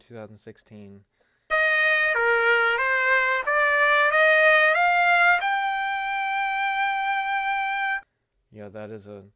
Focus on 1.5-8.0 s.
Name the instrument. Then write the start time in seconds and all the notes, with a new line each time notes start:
trumpet
1.50 D#5
2.15 A#4
2.77 C5
3.46 D5
4.11 D#5
4.74 F5
5.40 G5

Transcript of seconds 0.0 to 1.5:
2016.